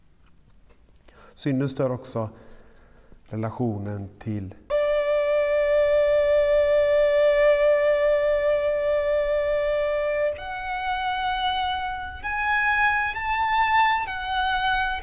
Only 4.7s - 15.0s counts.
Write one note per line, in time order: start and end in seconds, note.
4.70 10.32 D5
10.37 12.22 F#5
12.22 13.15 G#5
13.15 14.06 A5
14.06 15.00 F#5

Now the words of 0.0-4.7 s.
Synden stör också relationen till